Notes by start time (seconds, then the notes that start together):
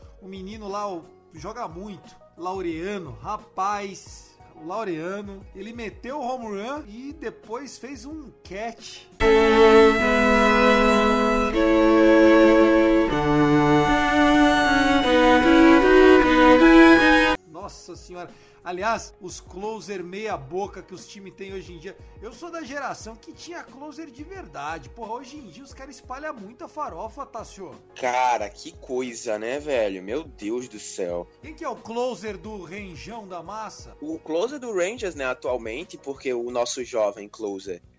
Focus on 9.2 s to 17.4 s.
9.20 A3 C#4 A4 E5
9.99 G#3 B3 B4
11.52 A3 E4 A4 C#5
13.09 D3 D4 F#5
13.87 D4
14.65 C#4
15.03 B3 D#4 B4
15.43 C#4 E4
15.81 D#4 F#4
16.23 B3 D#4
16.59 E4 G#5
16.99 D#4